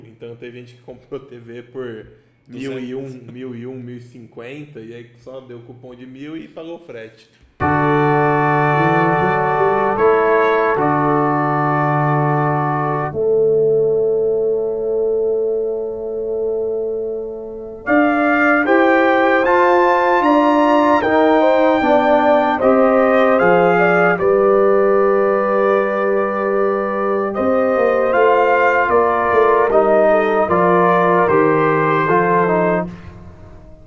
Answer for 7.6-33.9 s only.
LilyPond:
<<
  \new Staff \with { instrumentName = "trumpet" } { \time 4/4 \tempo 4 = 76 d''2. cis''4 | d''2. e''4~ | e''1~ | e''4 f''4 g''4 a''4 |
ais''4 g''2 dis''4 | f''4 d''2.~ | d''4 dis''4 f''4 d''4 | dis''4 d''4 c''2 | }
  \new Staff \with { instrumentName = "horn" } { \time 4/4 a'1~ | a'2. cis''4~ | cis''1~ | cis''4 d''4 c''2 |
d''4 ais'8 c''8 d''4 c''4~ | c''8 d''8 b'2.~ | b'4 c''2 ais'4~ | ais'8 a'8 ais'2 a'4 | }
  \new Staff \with { instrumentName = "trombone" } { \time 4/4 fis'2. e'4 | fis'2. a'4~ | a'1~ | a'2 g'4 f'4~ |
f'4 dis'4 d'4 g'4 | gis'4 g'2.~ | g'2 f'2 | dis'4 f'4 g'4 f'8 dis'8 | }
  \new Staff \with { instrumentName = "tuba" } { \time 4/4 d4. e8 fis8 g8 a4 | d2. a4~ | a1~ | a4 d'4 e'4 f'4 |
d'4 dis'4 b4 c'4 | f4 g2.~ | g4 c'8 ais8 a4 ais8 a8 | g4 f4 dis4 f4 | }
>>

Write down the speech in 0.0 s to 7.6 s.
Então teve gente que comprou TV por mil e um, mil e um, mil e cinquenta, e aí só deu cupom de mil e pagou o frete.